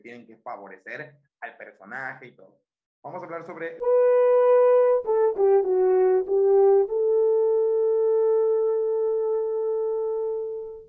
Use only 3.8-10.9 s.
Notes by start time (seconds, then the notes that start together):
3.80 B4
5.05 A4
5.36 G4
5.63 F#4
6.26 G4
6.88 A4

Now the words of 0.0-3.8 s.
tienen que favorecer al personaje y todo. Vamos a hablar sobre